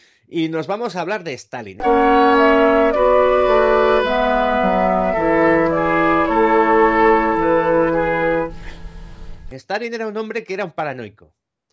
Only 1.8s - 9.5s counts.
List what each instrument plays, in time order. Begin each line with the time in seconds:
1.80 bassoon A#3, clarinet C#4, oboe C#5, flute F#5
2.37 flute E5
2.91 bassoon B3, clarinet F#4, oboe B4, flute D5
3.46 bassoon A3
4.02 bassoon G#3, clarinet B3, flute E5
4.61 bassoon F#3
5.12 bassoon E3, clarinet E4, oboe A4
5.70 oboe G#4, flute D5
6.26 bassoon A3, oboe A4, flute C#5
7.35 bassoon E3, flute B4
7.92 oboe G#4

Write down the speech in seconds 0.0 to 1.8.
y nos vamos a hablar de Stalin.